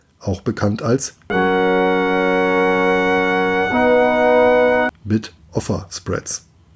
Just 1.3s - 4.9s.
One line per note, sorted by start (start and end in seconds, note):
1.30 3.71 F#3
1.30 3.70 C#4
1.30 3.70 A#4
1.30 4.89 F#5
3.71 4.89 B3
3.71 4.89 D#4
3.71 4.89 B4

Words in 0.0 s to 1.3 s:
auch bekannt als